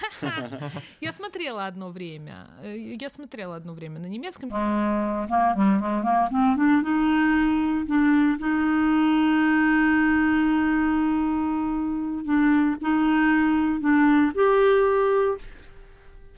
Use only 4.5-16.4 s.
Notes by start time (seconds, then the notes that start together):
4.50 G#3
5.28 A#3
5.54 G3
5.80 G#3
6.03 A#3
6.30 C4
6.56 D4
6.82 D#4
7.86 D4
8.39 D#4
12.24 D4
12.81 D#4
13.80 D4
14.34 G4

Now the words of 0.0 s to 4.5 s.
Я смотрела одно время. Э, я смотрела одно время на немецком.